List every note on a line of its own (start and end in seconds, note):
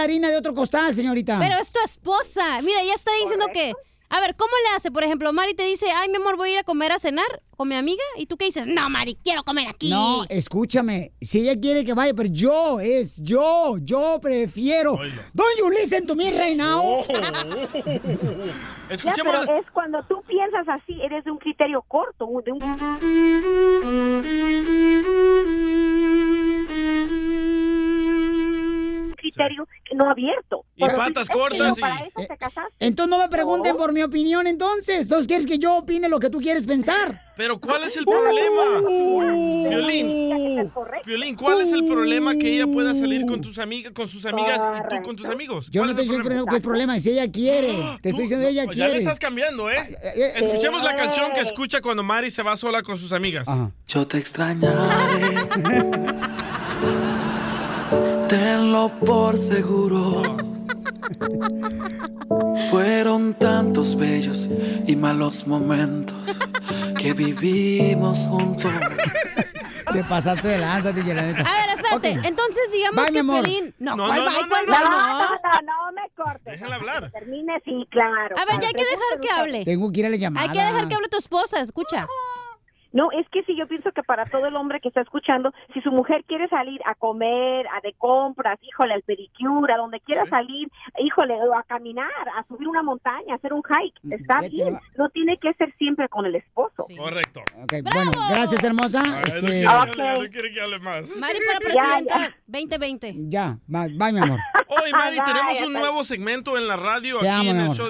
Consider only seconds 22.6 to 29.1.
22.60 22.78 C#4
22.79 22.99 D4
23.01 23.42 E4
23.42 23.82 F#4
23.82 24.22 B3
24.23 24.64 D#4
24.66 25.03 E4
25.03 25.44 F#4
25.44 26.66 E4
26.69 27.08 D#4
27.08 29.12 E4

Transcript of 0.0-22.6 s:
harina de otro costal, señorita. Pero es tu esposa. Mira, ella está diciendo que. A ver, ¿cómo le hace? Por ejemplo, Mari te dice, ay, mi amor, voy a ir a comer a cenar con mi amiga. ¿Y tú qué dices? No, Mari, quiero comer aquí. No, escúchame. Si ella quiere que vaya, pero yo, es yo, yo prefiero. Don't you listen to me right now? Oh. Ya, pero es cuando tú piensas así, eres de un criterio corto, de un